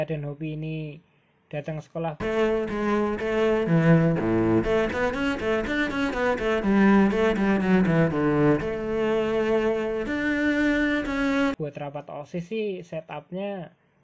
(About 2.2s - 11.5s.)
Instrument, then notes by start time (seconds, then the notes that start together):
cello
2.20 A3
2.69 G#3
3.19 A3
3.66 E3
4.19 A2
4.64 A3
4.93 B3
5.14 C#4
5.40 A3
5.66 D4
5.90 C#4
6.13 B3
6.38 A3
6.62 G3
7.11 A3
7.36 G3
7.60 F#3
7.86 E3
8.10 D3
8.60 A3
10.06 D4
11.05 C#4